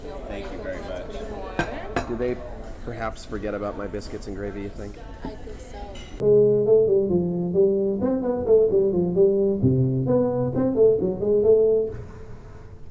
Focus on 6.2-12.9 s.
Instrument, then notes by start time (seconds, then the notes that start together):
tuba
6.20 G#3
6.66 A3
6.87 G3
7.09 F3
7.53 G3
8.01 C4
8.22 B3
8.45 A3
8.70 G3
8.92 F3
9.14 G3
9.62 C3
10.06 B3
10.55 C4
10.75 A3
11.00 F#3
11.20 G#3
11.43 A3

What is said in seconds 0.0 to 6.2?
Thank you very much. pretty warm. Did they perhaps forget about my biscuits and gravy? You think? I think so.